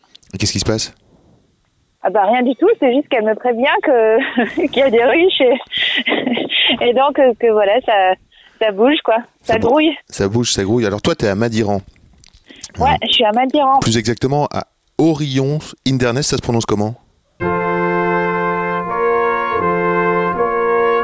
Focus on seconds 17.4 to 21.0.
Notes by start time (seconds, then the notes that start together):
17.40 F3 F4 A4 C5
18.85 A#3 A#4 C#5
19.59 F3 A4 C5
20.34 A#3 A#4 C#5